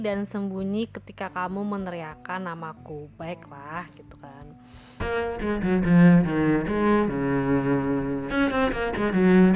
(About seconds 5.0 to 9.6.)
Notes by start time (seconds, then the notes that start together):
5.00 A#3
5.41 G#3
5.62 F#3
5.84 F3
6.24 D#3
6.67 G#3
7.08 C#3
8.30 C#4
8.50 C4
8.72 A#3
8.96 G#3
9.13 F#3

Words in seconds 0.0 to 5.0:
dan sembunyi ketika kamu meneriakkan namaku. Baiklah gitu kan